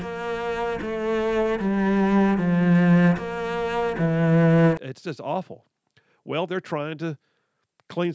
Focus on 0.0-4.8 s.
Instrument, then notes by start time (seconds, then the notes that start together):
cello
0.00 A#3
0.81 A3
1.59 G3
2.37 F3
3.17 A#3
3.98 E3